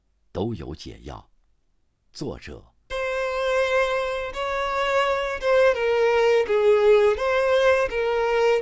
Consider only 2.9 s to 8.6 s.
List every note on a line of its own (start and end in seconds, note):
2.90 4.33 C5
4.33 5.40 C#5
5.40 5.74 C5
5.74 6.46 A#4
6.47 7.17 G#4
7.17 7.88 C5
7.90 8.61 A#4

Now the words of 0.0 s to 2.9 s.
都有解药》，作者